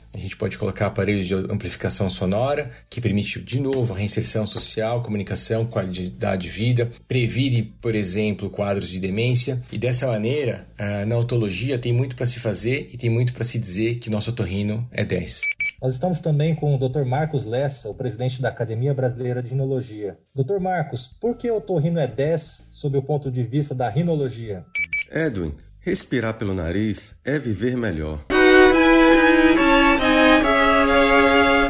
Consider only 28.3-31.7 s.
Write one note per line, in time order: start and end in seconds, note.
28.30 28.70 D#4
28.30 28.72 F#4
28.30 29.55 B4
28.30 28.73 F#5
28.70 29.12 E4
28.70 30.00 E4
28.70 29.57 G#5
29.14 29.57 D#4
29.55 29.98 C#4
29.55 29.97 C#5
29.55 30.00 A5
29.98 30.41 C4
29.98 30.43 D#4
29.98 30.41 D#5
29.98 30.43 G#5
30.41 31.69 C#4
30.41 31.69 G#4
30.41 31.69 C#5
30.41 30.86 E5
30.87 31.69 F5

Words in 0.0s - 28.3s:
a gente pode colocar aparelhos de amplificação sonora que permite de novo a reinserção social, comunicação, qualidade de vida, previne, por exemplo, quadros de demência e dessa maneira, ah, na otologia tem muito para se fazer e tem muito para se dizer que nosso otorrino é 10. Nós estamos também com o Dr. Marcos Lessa, o presidente da Academia Brasileira de Rinologia. Dr. Marcos, por que o otorrino é 10 sob o ponto de vista da rinologia? Edwin, respirar pelo nariz é viver melhor.